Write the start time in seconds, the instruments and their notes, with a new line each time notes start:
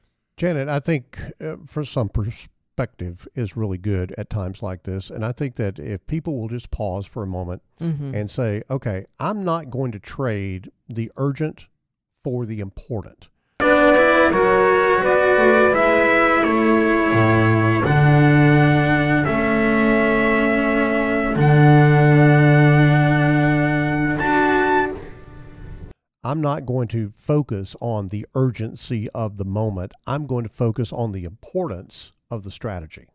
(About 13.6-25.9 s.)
13.60 double bass B3, cello D4, saxophone B4, trumpet D5
13.97 cello E4
14.30 double bass F#3, cello F#4, saxophone A#4, trumpet C#5
15.01 double bass B3, saxophone B4, trumpet D5
15.36 double bass A3
15.71 double bass G#3, cello E4, trumpet E5
16.41 double bass A3, saxophone A4, trumpet C#5
17.12 double bass A2
17.84 double bass D3, cello D4, trumpet F#5
19.25 double bass A3, cello C#4, trumpet E5
21.35 double bass D3, cello D4, trumpet F#5
24.19 double bass D4, cello F#4, trumpet A5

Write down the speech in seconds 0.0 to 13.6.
Janet, I think uh, for some perspective is really good at times like this. And I think that if people will just pause for a moment and say, okay, I'm not going to trade the urgent for the important.